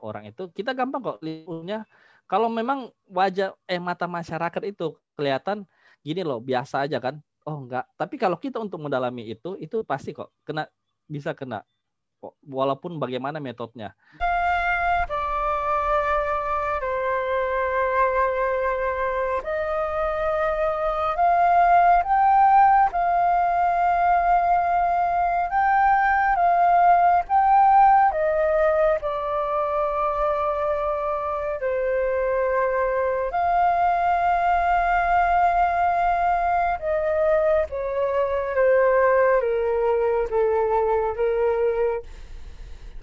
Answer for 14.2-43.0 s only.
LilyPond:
\new Staff \with { instrumentName = "flute" } { \time 4/4 \tempo 4 = 69 f''4 d''2 c''4~ | c''2 dis''2 | f''4 g''4 f''2~ | f''4 g''4 f''4 g''4 |
dis''4 d''2. | c''2 f''2~ | f''2 dis''4 cis''4 | c''4 ais'4 a'4 ais'4 | }